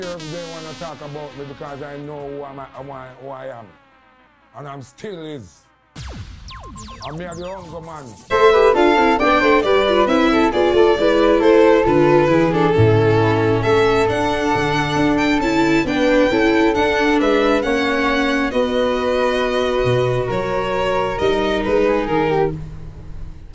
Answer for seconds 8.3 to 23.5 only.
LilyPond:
<<
  \new Staff \with { instrumentName = "violin" } { \time 4/4 \tempo 4 = 135 e''4 f''4 g''4 d''4 | e''4 d''2 c''4 | b'4. a'2~ a'8 | e''4 fis''2~ fis''8 g''8 |
a''4 g''2 fis''4 | e''4 fis''2 dis''4~ | dis''2. cis''4~ | cis''4 dis''4 b'4 ais'4 | }
  \new Staff \with { instrumentName = "flute" } { \time 4/4 c''8 b'8 a'4 d''8 c''8 b'4~ | b'8 a'8 gis'8 a'8 b'4 a'4~ | a'4 gis'4 e'2 | a'1~ |
a'4 b'4 a'2 | b'4 cis''2 b'4~ | b'2. ais'4~ | ais'2~ ais'8 gis'4 g'8 | }
  \new Staff \with { instrumentName = "viola" } { \time 4/4 a'8 g'8 f'8 e'8 d'4 g'8 f'8 | e'4 f'4 e'2 | f'4 e'8 d'8 cis'2~ | cis'4 d'2. |
e'4 d'4 e'4 d'4~ | d'4 cis'2 fis'4~ | fis'1~ | fis'4 dis'2. | }
  \new Staff \with { instrumentName = "tuba" } { \time 4/4 a4 d'8 c'8 b8 a8 g4 | c'4 b8 a8 gis4 a4 | d4 e4 a,2 | a4 d'4 d4 d'4 |
cis'4 b4 cis'4 d'4 | gis4 ais2 b4~ | b2 b,4 fis4~ | fis4 g4 gis4 dis4 | }
>>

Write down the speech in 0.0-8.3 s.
care if they want to talk about me because I know who, I'm, who, I, who I am. And I'm still is. I'm are the younger man